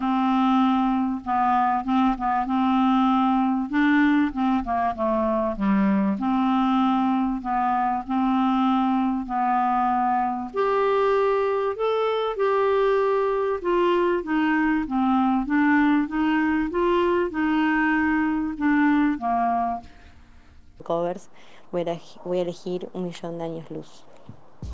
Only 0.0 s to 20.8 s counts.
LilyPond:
\new Staff \with { instrumentName = "clarinet" } { \time 4/4 \tempo 4 = 97 c'2 b4 c'8 b8 | c'2 d'4 c'8 ais8 | a4 g4 c'2 | b4 c'2 b4~ |
b4 g'2 a'4 | g'2 f'4 dis'4 | c'4 d'4 dis'4 f'4 | dis'2 d'4 ais4 | }